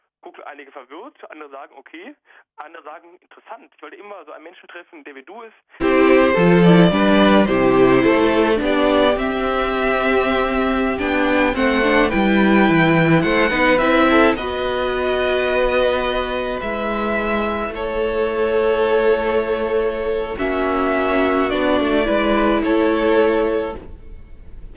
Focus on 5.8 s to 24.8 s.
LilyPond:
<<
  \new Staff \with { instrumentName = "violin" } { \time 4/4 \tempo 4 = 107 c''4. d''4. c''4~ | c''4 d''4 e''2~ | e''4~ e''16 g''4 fis''4 g''8.~ | g''4~ g''16 fis''4 e''4 dis''8.~ |
dis''2.~ dis''16 e''8.~ | e''4~ e''16 cis''2~ cis''8.~ | cis''2 e''2 | d''2 cis''2 | }
  \new Staff \with { instrumentName = "violin" } { \time 4/4 g'4 a'4 b'4 g'4 | a'4 g'2.~ | g'2~ g'16 c''4 b'8.~ | b'4~ b'16 c''8 b'4 a'8 b'8.~ |
b'1~ | b'4~ b'16 a'2~ a'8.~ | a'2 fis'2~ | fis'4 b'4 a'2 | }
  \new Staff \with { instrumentName = "viola" } { \time 4/4 e'4 f'8 e'8 d'4 e'4~ | e'4 d'4 c'2~ | c'4~ c'16 d'4 c'8 d'8 e'8.~ | e'4.~ e'16 dis'8 e'4 fis'8.~ |
fis'2.~ fis'16 e'8.~ | e'1~ | e'2 cis'2 | d'4 e'2. | }
  \new Staff \with { instrumentName = "cello" } { \time 4/4 c'4 f4 g4 c4 | a4 b4 c'2~ | c'4~ c'16 b4 a4 g8.~ | g16 e4 a8 b8 c'4 b8.~ |
b2.~ b16 gis8.~ | gis4~ gis16 a2~ a8.~ | a2 ais2 | b8 a8 gis4 a2 | }
>>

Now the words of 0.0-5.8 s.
gucken einige verwirrt, andere sagen okay, andere sagen interessant. Ich wollte immer so einen Menschen treffen, der wie du ist,